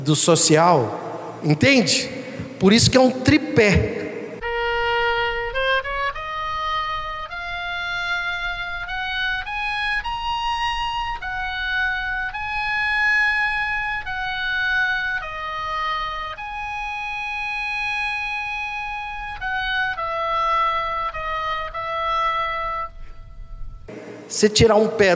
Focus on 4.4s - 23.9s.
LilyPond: \new Staff \with { instrumentName = "oboe" } { \time 4/4 \tempo 4 = 104 ais'2 c''8 cis''8 dis''4~ | dis''4 f''2~ f''8. fis''16~ | fis''8. gis''4 ais''2 fis''16~ | fis''4.~ fis''16 gis''2~ gis''16~ |
gis''8. fis''2 dis''4~ dis''16~ | dis''8. gis''2.~ gis''16~ | gis''2 fis''4 e''4~ | e''4 dis''4 e''2 | }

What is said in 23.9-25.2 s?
Você tirar um pé